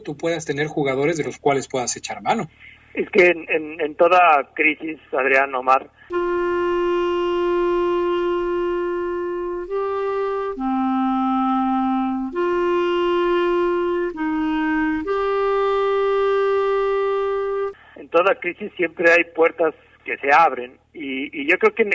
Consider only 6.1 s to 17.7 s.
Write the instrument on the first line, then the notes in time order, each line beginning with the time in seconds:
clarinet
6.10 F4
9.67 G4
10.57 C4
12.32 F4
14.14 D#4
15.04 G4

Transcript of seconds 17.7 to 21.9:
en toda crisis siempre hay puertas que se abren y, y yo creo que en,